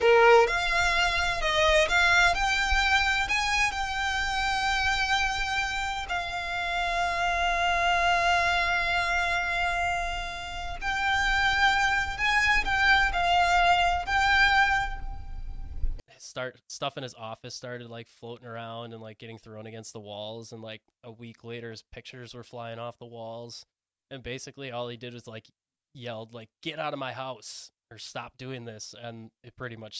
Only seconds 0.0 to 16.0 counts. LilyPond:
\new Staff \with { instrumentName = "violin" } { \time 4/4 \tempo 4 = 128 ais'4 f''2 dis''4 | f''4 g''2 gis''4 | g''1~ | g''4 f''2.~ |
f''1~ | f''2. g''4~ | g''2 gis''4 g''4 | f''2 g''2 | }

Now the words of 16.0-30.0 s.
start stuff in his office started like floating around and like getting thrown against the walls. And like a week later, his pictures were flying off the walls and basically all he did was like yelled like get out of my house or stop doing this and it pretty much